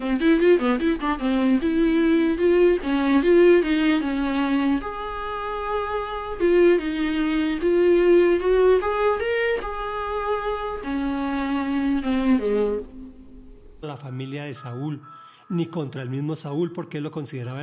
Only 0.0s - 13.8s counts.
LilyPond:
\new Staff \with { instrumentName = "viola" } { \time 4/4 \tempo 4 = 150 c'8 e'8 f'8 b8 e'8 d'8 c'4 | e'2 f'4 cis'4 | f'4 dis'4 cis'2 | gis'1 |
f'4 dis'2 f'4~ | f'4 fis'4 gis'4 ais'4 | gis'2. cis'4~ | cis'2 c'4 gis4 | }